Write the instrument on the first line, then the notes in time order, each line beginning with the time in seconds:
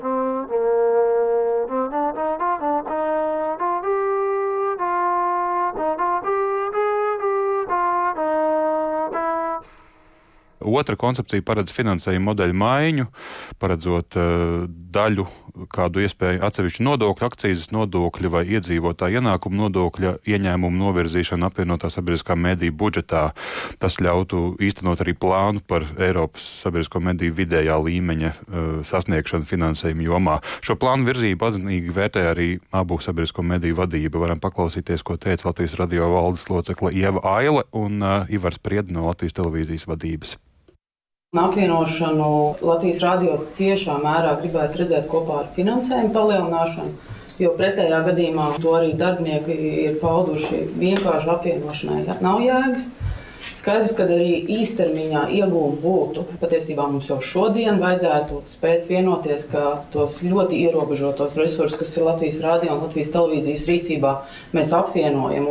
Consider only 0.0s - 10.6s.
trombone
0.00 C4
0.47 A#3
1.68 C4
1.90 D4
2.15 D#4
2.39 F4
2.60 D4
2.88 D#4
3.58 F4
3.82 G4
4.78 F4
5.77 D#4
5.98 F4
6.24 G4
6.72 G#4
7.19 G4
7.69 F4
8.15 D#4
9.13 E4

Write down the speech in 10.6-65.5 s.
otra koncepcija paredz finansējumu modeļu maiņu, paredzot uh, daļu kādu iespēju atsevišķu nodokļu, akcijas nodokļu vai iedzīvotāju ienākumu nodokļa ieņēmumu novirzīšanu apvienotā sabiedriskā mediju budžetā. Tas ļautu īstenot arī plānu par Eiropas sabiedrisko mediju vidējā līmeņa uh, sasniegšanu finansējumu jomā. Šo plānu virzību atzinīgi vērtē arī abu sabiedrisko mediju vadība. Varam paklausīties, ko teica Latvijas radio valdes locekle Ieva Aile un uh, Ivars Priedi no Latvijas televīzijas vadības. Apvienošanu Latvijas radio ciešā mērā gribētu redzēt kopā ar finansējumu palielināšanu, jo pretējā gadījumā to arī darbinieki ir pauduši vienkārši apvienošanai nav jēgas. Skaidrs, ka arī īstermiņā iegūmi būtu. Patiesībā mums jau šodien vajadzētu spēt vienoties, ka tos ļoti ierobežotos resursus, kas ir Latvijas rādio un Latvijas televīzijas rīcībā, mēs apvienojam